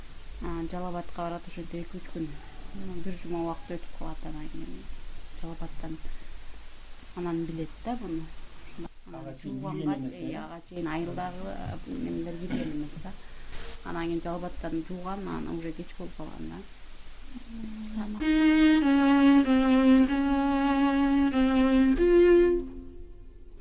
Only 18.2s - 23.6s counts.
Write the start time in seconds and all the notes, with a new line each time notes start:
18.20 D#4
18.81 C#4
19.44 C4
20.08 C#4
21.32 C4
21.98 F4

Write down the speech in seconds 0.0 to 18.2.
Анан жалал абадка барат ошентип эки үч күн бир жума убакыт өтүп калат анан кийин жалал абадтан анан билет да буну. Ага чейин э? ага чейин айылдагы немелер билген эмес да. Анан кийин жалал абадтан жууган анан уже кеч болуп калган да. Анан